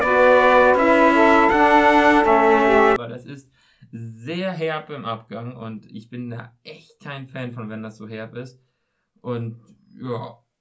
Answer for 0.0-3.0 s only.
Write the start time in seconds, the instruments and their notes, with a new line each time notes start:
0.00 cello B3, saxophone F#4 B4, trumpet D5
0.74 cello C#4, saxophone E4, trumpet E5
1.14 saxophone A4
1.50 cello D4, saxophone D4, trumpet F#5
2.21 cello A3, saxophone C#4, trumpet E5
2.62 saxophone G4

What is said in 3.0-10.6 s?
weil das ist sehr herb im Abgang und ich bin da echt kein Fan von, wenn das so herb ist. Und ja,